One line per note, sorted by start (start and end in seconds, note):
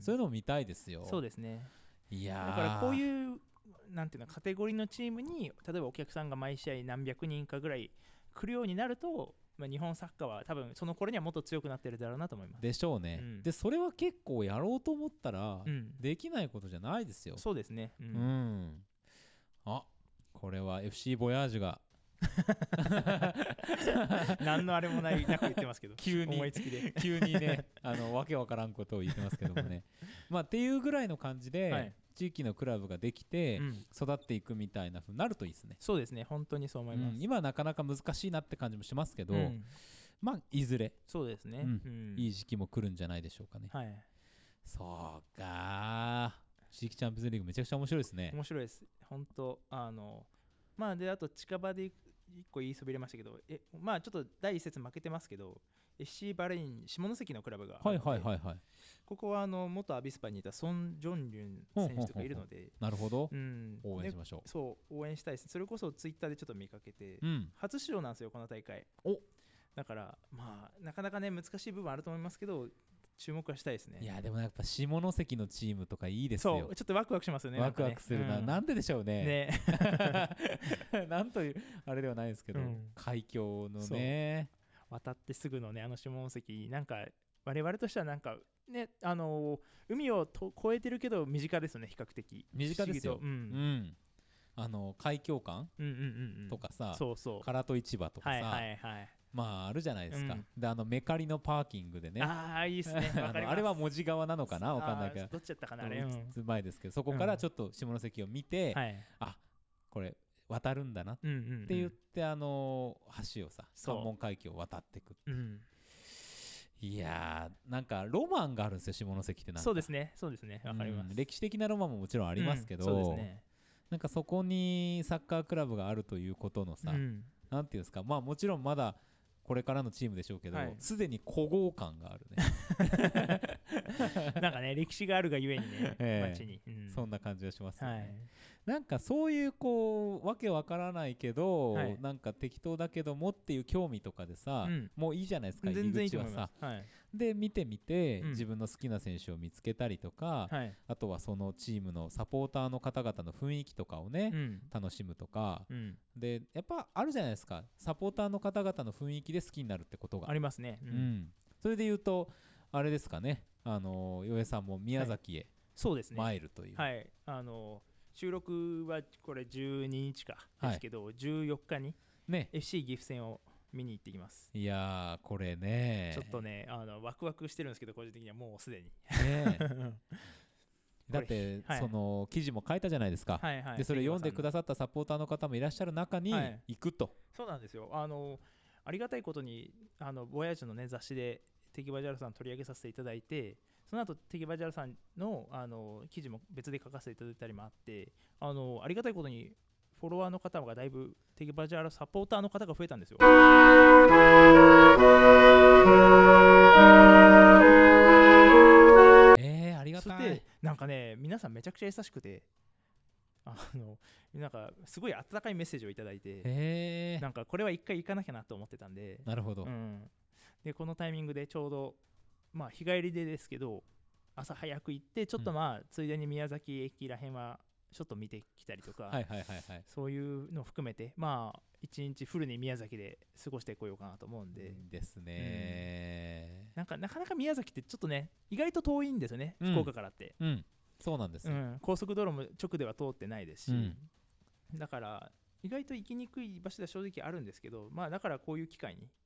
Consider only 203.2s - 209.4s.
203.20 204.08 B3
203.20 204.08 D#4
203.20 204.08 F#4
203.20 204.51 B4
204.08 204.93 E3
204.08 204.95 E4
204.08 204.53 G#4
204.53 204.98 A#4
204.53 204.97 C#5
204.93 205.82 B2
204.93 206.71 F#4
204.93 205.85 B4
204.93 205.86 D#5
205.83 206.71 F#3
205.83 207.59 A#4
205.83 206.72 C#5
206.72 207.62 G3
206.72 208.03 D#4
206.72 207.60 D#5
207.59 208.50 G#3
207.59 208.92 G#4
207.59 208.48 B4
208.03 208.91 E4
208.48 209.35 A#3
208.48 209.35 C#5
208.93 209.35 F#4